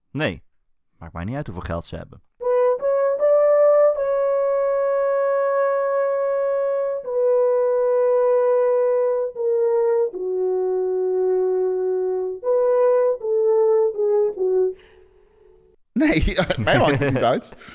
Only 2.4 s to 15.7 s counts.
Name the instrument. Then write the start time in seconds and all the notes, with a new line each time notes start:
horn
2.40 B4
2.79 C#5
3.19 D5
3.96 C#5
7.04 B4
9.35 A#4
10.13 F#4
12.42 B4
13.20 A4
13.94 G#4
14.36 F#4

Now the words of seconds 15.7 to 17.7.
Nee, mij maakt het niet uit.